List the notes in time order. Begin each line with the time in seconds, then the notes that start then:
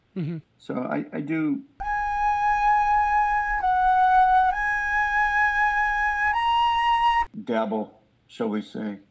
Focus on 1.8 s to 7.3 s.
1.80 G#5
3.60 F#5
4.51 G#5
6.33 A#5